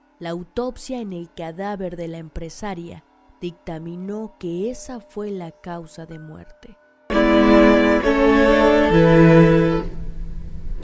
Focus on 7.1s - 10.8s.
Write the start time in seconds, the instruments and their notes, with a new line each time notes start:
7.10 cello G#3, viola B3, violin E4 D5
8.02 cello A3, viola C#4, violin A4 C#5
8.48 viola D4
8.89 cello E3, viola E4, violin B4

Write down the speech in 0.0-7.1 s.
la autopsia en el cadáver de la empresaria dictaminó que esa fue la causa de muerte.